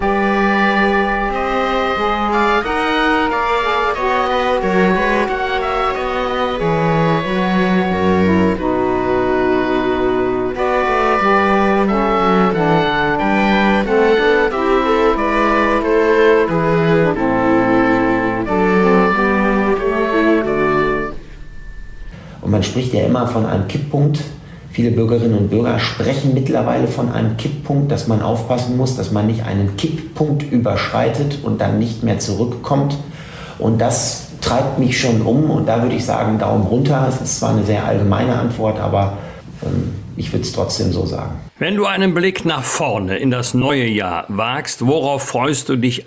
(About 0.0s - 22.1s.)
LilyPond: <<
  \new Staff \with { instrumentName = "oboe" } { \time 4/4 \tempo 4 = 91 d''2 dis''4. f''8 | fis''4 f''4 dis''4 cis''4 | fis''8 e''8 dis''4 cis''2~ | cis''4 b'2. |
d''2 e''4 fis''4 | g''4 fis''4 e''4 d''4 | c''4 b'4 a'2 | d''2 cis''4 d''4 | }
  \new Staff \with { instrumentName = "viola" } { \time 4/4 b'2 c''4. d''8 | dis''4 d''4 cis''8 b'8 ais'8 b'8 | cis''4. b'2~ b'8 | ais'4 fis'2. |
b'2 a'2 | b'4 a'4 g'8 a'8 b'4 | a'4 gis'4 e'2 | a'4 g'4. e'8 fis'4 | }
  \new Staff \with { instrumentName = "saxophone" } { \time 4/4 g'2. gis'4 | ais'4. gis'8 fis'2~ | fis'2 gis'4 fis'4~ | fis'8 e'8 dis'2. |
fis'4 g'4 cis'4 d'4~ | d'4 c'8 d'8 e'2~ | e'4.~ e'16 d'16 c'2 | d'8 c'8 b4 a2 | }
  \new Staff \with { instrumentName = "cello" } { \time 4/4 g2 c'4 gis4 | dis'4 ais4 b4 fis8 gis8 | ais4 b4 e4 fis4 | fis,4 b,2. |
b8 a8 g4. fis8 e8 d8 | g4 a8 b8 c'4 gis4 | a4 e4 a,2 | fis4 g4 a4 d4 | }
>>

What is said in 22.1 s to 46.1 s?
Und man spricht ja immer von einem Kipppunkt Viele Bürgerinnen und Bürger sprechen mittlerweile von einem Kipppunkt, dass man aufpassen muss, dass man nicht einen Kipppunkt überschreitet und dann nicht mehr zurückkommt. Und das treibt mich schon um und da würde ich sagen, Daumen runter. Es ist zwar eine sehr allgemeine Antwort, aber ähm, ich würde es trotzdem so sagen. Wenn du einen Blick nach vorne in das neue Jahr wagst, worauf freust du dich